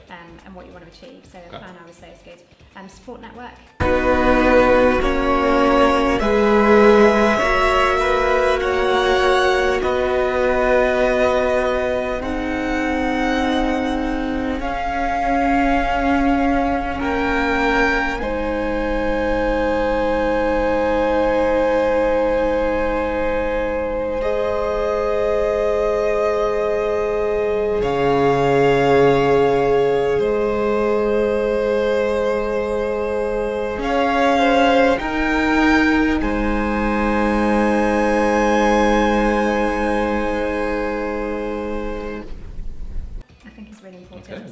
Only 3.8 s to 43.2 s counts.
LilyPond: <<
  \new Staff \with { instrumentName = "violin" } { \time 4/4 \tempo 4 = 50 b'4 cis''4 e''2 | fis''4 dis''2 fis''4~ | fis''4 f''2 g''4 | gis''1~ |
gis''4 dis''2. | f''2 dis''2~ | dis''4 f''4 g''4 gis''4~ | gis''1 | }
  \new Staff \with { instrumentName = "violin" } { \time 4/4 fis'2 b'4 cis''8 b'8 | cis''4 b'2 gis'4~ | gis'2. ais'4 | c''1~ |
c''1 | cis''2 c''2~ | c''4 cis''8 c''8 ais'4 c''4~ | c''1 | }
  \new Staff \with { instrumentName = "viola" } { \time 4/4 dis'4 cis'4 gis'4 fis'4~ | fis'2. dis'4~ | dis'4 cis'2. | dis'1~ |
dis'4 gis'2.~ | gis'1~ | gis'2 dis'2~ | dis'1 | }
  \new Staff \with { instrumentName = "cello" } { \time 4/4 b4 ais4 gis4 ais4~ | ais4 b2 c'4~ | c'4 cis'2 ais4 | gis1~ |
gis1 | cis2 gis2~ | gis4 cis'4 dis'4 gis4~ | gis1 | }
>>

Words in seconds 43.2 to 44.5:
I think, is really important. Okay.